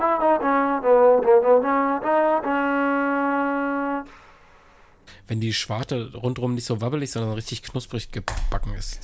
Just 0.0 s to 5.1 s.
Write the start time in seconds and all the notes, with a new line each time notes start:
0.00 E4
0.20 D#4
0.41 C#4
0.82 B3
1.23 A#3
1.41 B3
1.61 C#4
2.02 D#4
2.43 C#4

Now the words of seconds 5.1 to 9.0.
Wenn die Schwarte rundherum nicht so wabbelig, sondern richtig knusprig gebacken ist.